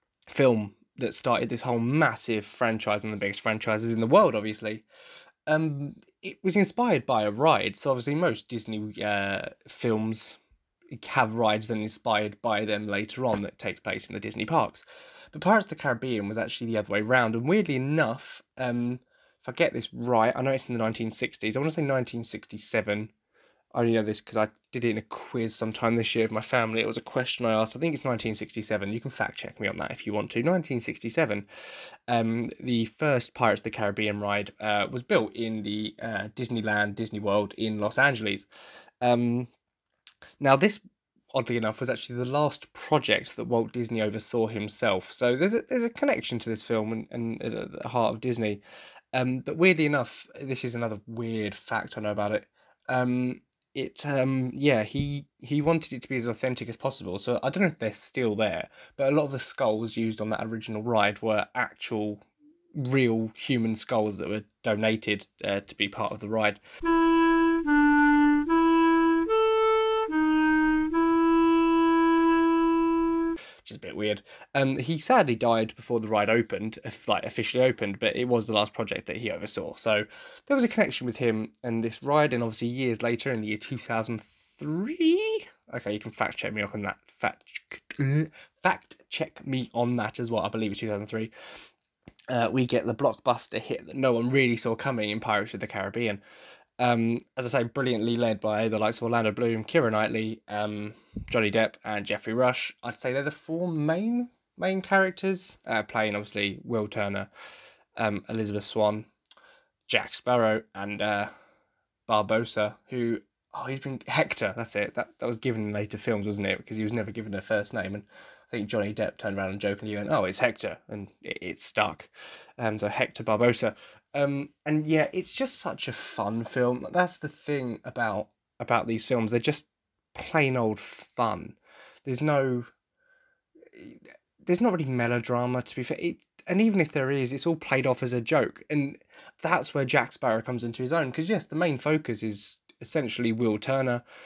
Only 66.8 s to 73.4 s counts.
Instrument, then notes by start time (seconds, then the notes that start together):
clarinet
66.83 E4
67.63 D4
68.46 E4
69.26 A4
70.08 D#4
70.90 E4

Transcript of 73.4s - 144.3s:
which is a bit weird. Um, he sadly died before the ride opened, like officially opened, but it was the last project that he oversaw. So there was a connection with him and this ride, and obviously years later, in the year two thousand three. Okay, you can fact check me on that. Fact fact check me on that as well. I believe it's two thousand three. Uh, we get the blockbuster hit that no one really saw coming in Pirates of the Caribbean. Um, as I say, brilliantly led by the likes of Orlando Bloom, Keira Knightley, um, Johnny Depp, and Geoffrey Rush. I'd say they're the four main main characters, uh, playing obviously Will Turner, um, Elizabeth Swann, Jack Sparrow, and uh, Barbossa, who oh he's been Hector. That's it. That that was given in later films, wasn't it? Because he was never given a first name, and I think Johnny Depp turned around and jokingly went, "Oh, it's Hector," and it, it stuck. And so Hector Barbossa, um, and yeah, it's just such a fun film. That's the thing about about these films. They're just plain old fun. There's no there's not really melodrama to be fair. It, and even if there is, it's all played off as a joke. And that's where Jack Sparrow comes into his own. Because yes, the main focus is essentially Will Turner